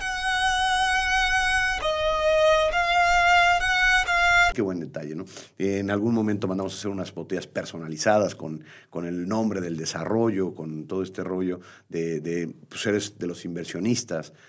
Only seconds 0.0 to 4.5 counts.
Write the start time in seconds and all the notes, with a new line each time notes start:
0.00 F#5
1.82 D#5
2.72 F5
3.60 F#5
4.07 F5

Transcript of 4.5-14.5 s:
Qué buen detalle, ¿no? Eh, en algún momento mandamos a hacer unas botellas personalizadas con, con el nombre del desarrollo, con todo este rollo de, de pues, eres de los inversionistas